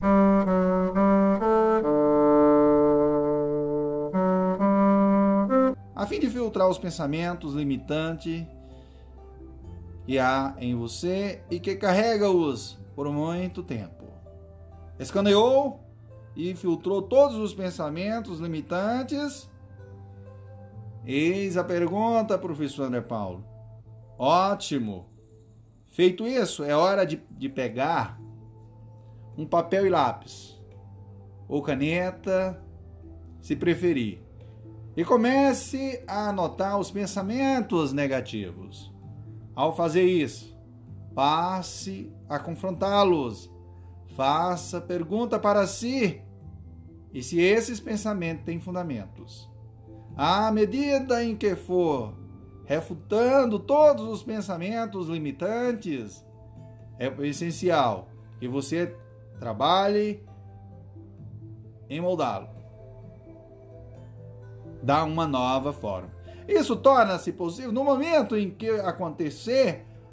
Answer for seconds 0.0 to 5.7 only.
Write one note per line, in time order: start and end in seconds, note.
0.01 0.45 G3
0.45 0.91 F#3
0.94 1.39 G3
1.39 1.81 A3
1.81 4.10 D3
4.12 4.58 F#3
4.58 5.48 G3
5.48 5.70 C4